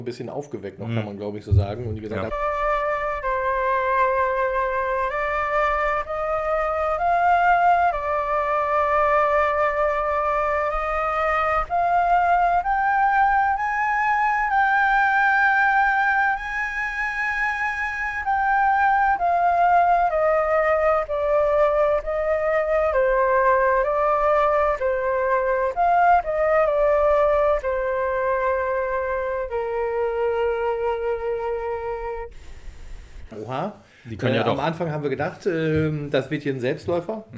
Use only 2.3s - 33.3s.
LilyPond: \new Staff \with { instrumentName = "flute" } { \time 4/4 \tempo 4 = 64 d''4 c''2 d''4 | dis''4 f''4 d''2~ | d''4 dis''4 f''4 g''4 | gis''4 g''2 gis''4~ |
gis''4 g''4 f''4 dis''4 | d''4 dis''4 c''4 d''4 | c''4 f''8 dis''8 d''4 c''4~ | c''4 ais'2. | }